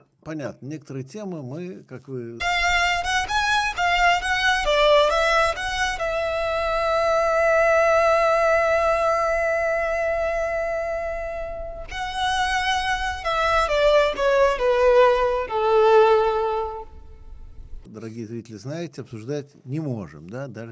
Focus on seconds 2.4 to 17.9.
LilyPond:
\new Staff \with { instrumentName = "violin" } { \time 4/4 \tempo 4 = 133 f''4. fis''8 gis''4 f''4 | fis''4 d''4 e''4 fis''4 | e''1~ | e''1~ |
e''1~ | e''4 fis''2. | e''4 d''4 cis''4 b'4~ | b'4 a'2. | }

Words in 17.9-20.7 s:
дорогие зрители, знаете, обсуждать не можем, да, даже